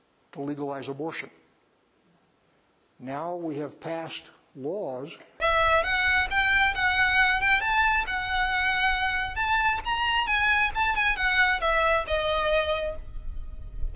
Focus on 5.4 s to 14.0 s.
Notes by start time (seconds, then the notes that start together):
5.40 E5
5.83 F#5
6.30 G5
6.74 F#5
7.40 G5
7.60 A5
8.06 F#5
9.35 A5
9.84 A#5
10.26 G#5
10.74 A5
10.95 G#5
11.16 F#5
11.60 E5
12.07 D#5